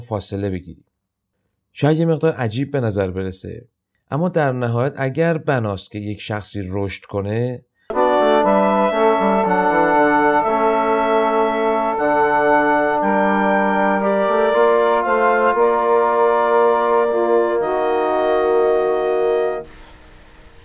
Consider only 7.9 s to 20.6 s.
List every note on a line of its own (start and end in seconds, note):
7.90 8.18 B3
7.90 8.91 D4
7.90 8.41 F#4
7.90 8.44 D5
8.19 8.43 A3
8.42 8.90 G3
8.42 8.93 B4
8.42 9.45 E5
8.90 9.16 A3
8.90 9.41 C#4
8.90 13.01 A4
9.20 9.45 G3
9.45 9.69 F#3
9.45 10.47 D4
9.45 10.42 F#5
9.69 9.94 E3
9.94 10.44 D3
10.42 11.96 A3
10.42 11.98 C#4
10.42 11.94 E5
11.97 13.00 D3
11.97 14.01 D4
11.97 12.99 F#5
13.00 14.27 G3
13.00 15.04 A#4
13.00 14.02 G5
14.01 14.52 G4
14.01 15.02 D5
14.27 14.53 A3
14.53 15.04 A#3
14.53 17.07 F4
15.02 15.53 A3
15.02 15.55 C5
15.02 15.53 F5
15.53 17.57 A#3
15.53 17.08 A#4
15.53 17.60 D5
17.09 19.64 A#3
17.09 17.59 F4
17.60 19.64 D#3
17.60 19.63 F#4
17.60 19.63 D#5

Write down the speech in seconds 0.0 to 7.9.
فاصله بگیریم. شاید یه مقدار عجیب به نظر برسه اما در نهایت اگر بناست که یک شخصی رشد کنه